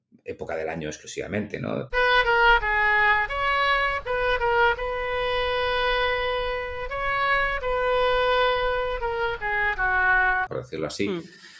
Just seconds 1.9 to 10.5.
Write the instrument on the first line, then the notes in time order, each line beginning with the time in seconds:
oboe
1.92 B4
2.24 A#4
2.61 G#4
3.29 C#5
4.05 B4
4.39 A#4
4.77 B4
6.89 C#5
7.61 B4
9.00 A#4
9.40 G#4
9.76 F#4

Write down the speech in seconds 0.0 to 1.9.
época del año exclusivamente, ¿no?